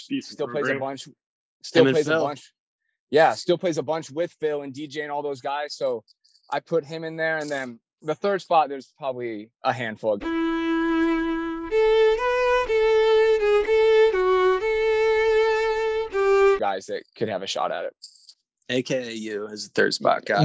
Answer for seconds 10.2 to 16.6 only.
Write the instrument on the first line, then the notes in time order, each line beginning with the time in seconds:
violin
10.23 E4
11.70 A4
12.17 B4
12.67 A4
13.39 G#4
13.66 A4
14.13 F#4
14.60 A4
16.12 G4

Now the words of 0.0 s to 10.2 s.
Still plays a bunch. Still plays a bunch. Yeah, still plays a bunch with Phil and DJ and all those guys. So I put him in there, and then the third spot, there's probably a handful of